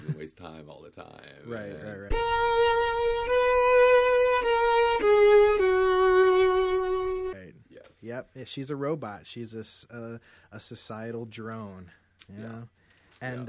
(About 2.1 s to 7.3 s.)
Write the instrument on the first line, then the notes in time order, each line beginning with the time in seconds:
violin
2.12 A#4
3.27 B4
4.42 A#4
5.00 G#4
5.59 F#4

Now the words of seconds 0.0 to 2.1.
and waste time all the time. right, And- right,